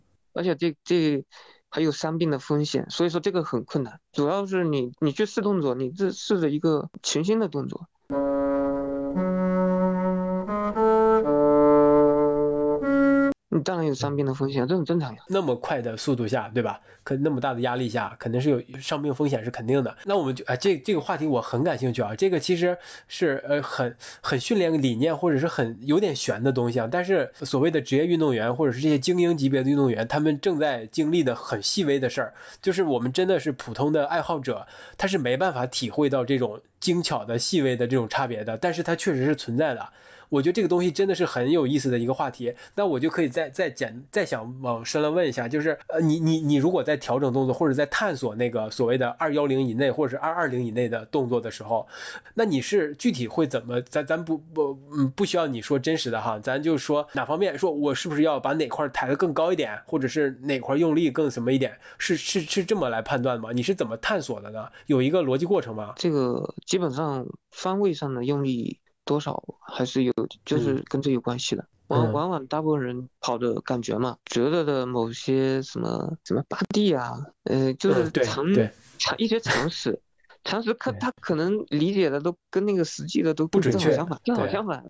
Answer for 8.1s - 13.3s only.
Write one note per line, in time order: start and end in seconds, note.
8.10 9.14 C#3
9.14 10.44 F#3
10.46 10.72 G#3
10.74 11.22 A3
11.22 12.78 D3
12.80 13.32 C#4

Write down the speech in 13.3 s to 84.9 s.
你当然有伤病的风险，这很正常呀。那么快的速度下，对吧？可那么大的压力下，肯定是有伤病风险，是肯定的。那我们就啊，这这个话题我很感兴趣啊。这个其实是呃很很训练理念，或者是很有点悬的东西啊。但是所谓的职业运动员，或者是这些精英级别的运动员，他们正在经历的很细微的事儿，就是我们真的是普通的爱好者，他是没办法体会到这种精巧的细微的这种差别的。但是它确实是存在的。我觉得这个东西真的是很有意思的一个话题，那我就可以再再简再想往深了问一下，就是呃，你你你如果在调整动作或者在探索那个所谓的二幺零以内或者是二二零以内的动作的时候，那你是具体会怎么？咱咱不不嗯不需要你说真实的哈，咱就说哪方面，说我是不是要把哪块抬得更高一点，或者是哪块用力更什么一点？是是是这么来判断吗？你是怎么探索的呢？有一个逻辑过程吗？这个基本上方位上的用力。多少还是有，就是跟这有关系的。往往往大部分人跑的感觉嘛，觉得的某些什么什么八地啊，呃，就是常常一些常识，常识可他可能理解的都跟那个实际的都不准确，相反，正好相反。